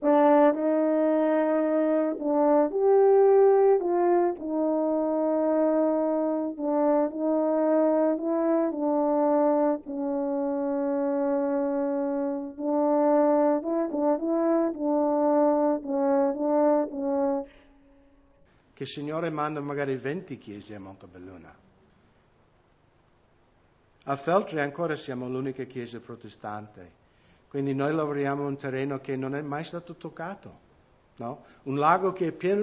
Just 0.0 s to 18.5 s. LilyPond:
\new Staff \with { instrumentName = "horn" } { \time 4/4 \tempo 4 = 110 d'4 dis'2. | d'4 g'2 f'4 | dis'1 | d'4 dis'2 e'4 |
d'2 cis'2~ | cis'2. d'4~ | d'4 e'8 d'8 e'4 d'4~ | d'4 cis'4 d'4 cis'4 | }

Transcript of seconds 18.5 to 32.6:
che il Signore manda magari 20 chiese a Montebelluna. A Feltre ancora siamo l'unica chiesa protestante, quindi noi lavoriamo in un terreno che non è mai stato toccato, no? un lago che è pieno